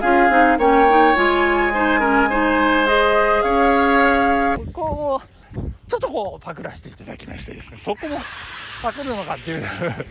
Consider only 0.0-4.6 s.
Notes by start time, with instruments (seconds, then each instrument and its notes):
0.00 bassoon C#4, clarinet F4, oboe G#4, flute F5
0.29 bassoon C4, clarinet D#4
0.57 bassoon A#3, clarinet C#4, oboe C#5, flute G5
0.88 clarinet D#4
1.15 bassoon G#3, clarinet F4, flute G#5
1.73 clarinet D#4, oboe C5
1.99 clarinet C#4, oboe A#4
2.29 clarinet D#4, oboe C5
2.86 clarinet G#4, flute D#5
3.42 bassoon C#4, oboe C#5, flute F5